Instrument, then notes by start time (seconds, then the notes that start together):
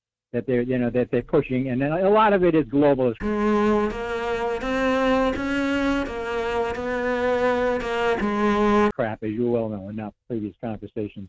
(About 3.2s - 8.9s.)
cello
3.22 G#3
3.90 A#3
4.61 C4
5.36 C#4
6.06 A#3
6.75 B3
7.81 A#3
8.20 G#3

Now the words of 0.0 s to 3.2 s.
that they're you know that they're pushing, and then a lot of it is globalist